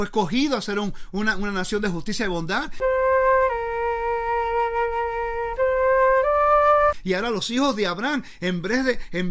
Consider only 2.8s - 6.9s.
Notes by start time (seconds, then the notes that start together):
2.80 C5
3.49 A#4
5.57 C5
6.23 D5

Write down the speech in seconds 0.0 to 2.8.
escogido a ser una, nación de justicia y bondad.